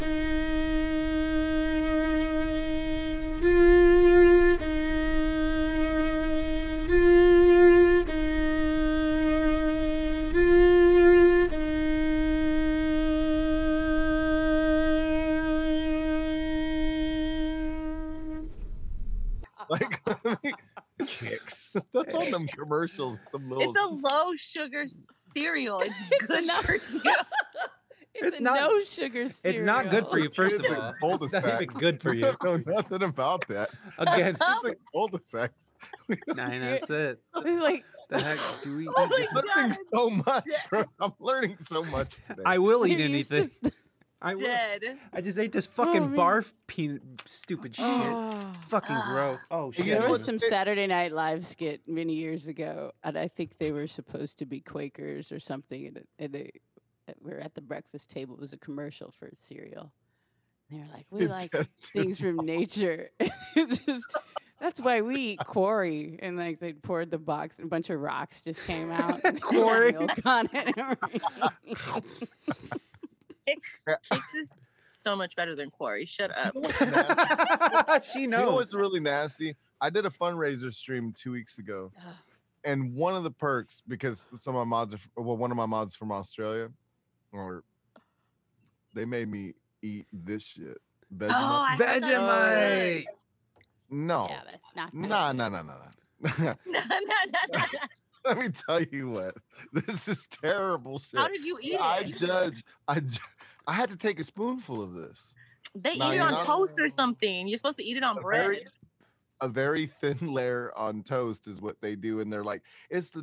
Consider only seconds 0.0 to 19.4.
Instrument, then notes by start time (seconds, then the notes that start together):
viola
0.00 D#4
3.41 F4
4.59 D#4
6.88 F4
8.07 D#4
10.33 F4
11.50 D#4